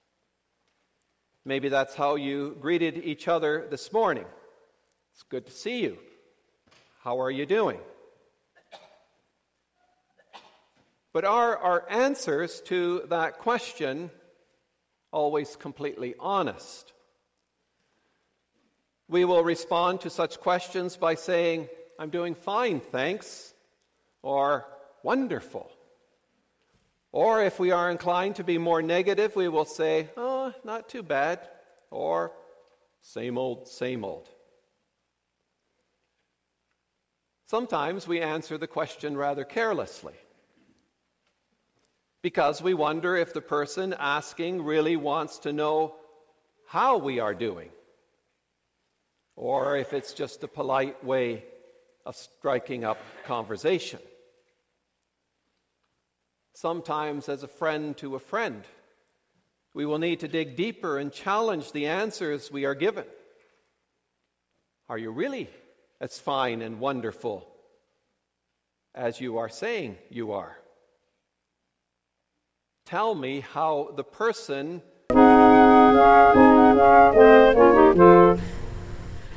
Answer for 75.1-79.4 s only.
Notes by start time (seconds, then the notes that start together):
75.10 C4 D#4 G#4 F#5
75.92 C#4 F5
76.33 C4 D#4 G#5
76.55 F#5
76.73 C#4 F5
77.11 A3 C4 C5 D#5
77.54 A#3 C#4 F4 C#5
77.72 D#4 G4
77.93 F3 F4 A4 C5